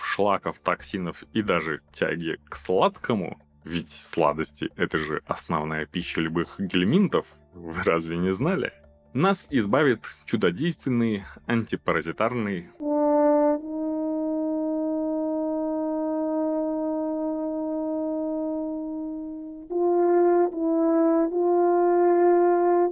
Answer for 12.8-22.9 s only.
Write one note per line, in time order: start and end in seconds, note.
12.80 13.60 D4
13.60 19.68 D#4
19.70 20.51 F4
20.51 21.31 E4
21.31 22.92 F4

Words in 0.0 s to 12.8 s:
шлаков, токсинов и даже тяги к сладкому, ведь сладости– это же основная пища любых гельминтов, вы разве не знали? Нас избавит чудодейственный антипаразитарный